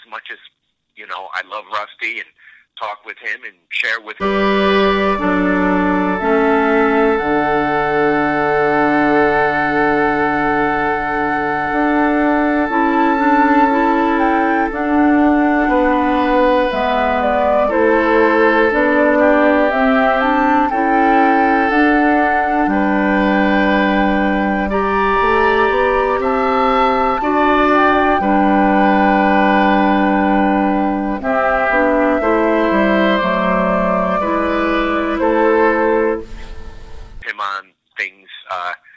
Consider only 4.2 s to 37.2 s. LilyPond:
<<
  \new Staff \with { instrumentName = "flute" } { \time 4/4 \tempo 4 = 60 d''2 e''4 fis''4~ | fis''1~ | fis''8 a''4. g''8 fis''4.~ | fis''8 e''8 d''8 c''4 d''4 e''8 |
a''8 g''4 fis''4 g''4.~ | g''8 ais''4. a''4. g''8~ | g''2. e''4~ | e''4 d''2 c''4 | }
  \new Staff \with { instrumentName = "oboe" } { \time 4/4 b'4 a'2.~ | a'1~ | a'2.~ a'8 b'8~ | b'4. a'4. g'4~ |
g'8 a'2 b'4.~ | b'8 d''4. e''4 d''4 | b'2. g'4 | c''2 b'4 a'4 | }
  \new Staff \with { instrumentName = "clarinet" } { \time 4/4 g'4 d'4 cis'4 d'4~ | d'1~ | d'8 e'8 d'8 e'4 d'4.~ | d'8 b4 e'4 d'4 c'8 |
d'8 e'4 d'2~ d'8~ | d'8 g'2~ g'8 fis'4 | d'2. c'8 d'8 | e'4 a4 e'2 | }
  \new Staff \with { instrumentName = "bassoon" } { \time 4/4 g4 fis4 a4 d4~ | d2.~ d8 d'8~ | d'8 cis'2 d'4 b8~ | b8 gis4 a4 b4 c'8~ |
c'8 cis'4 d'4 g4.~ | g4 a8 b8 c'4 d'4 | g2. c'8 b8 | a8 g8 fis4 gis4 a4 | }
>>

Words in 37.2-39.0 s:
him on things uh,